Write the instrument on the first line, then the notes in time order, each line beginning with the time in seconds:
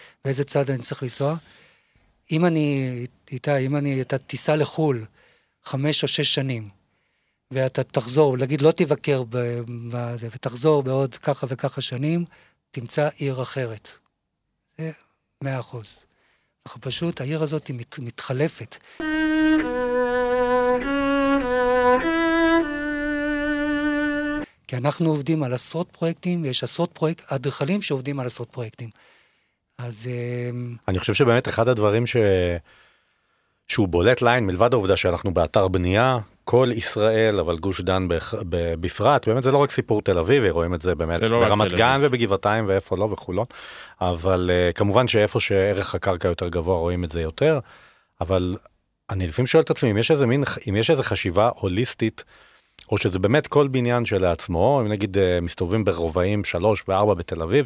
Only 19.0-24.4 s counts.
cello
19.00 D#4
19.61 B3
20.83 C#4
21.41 B3
22.02 E4
22.61 D4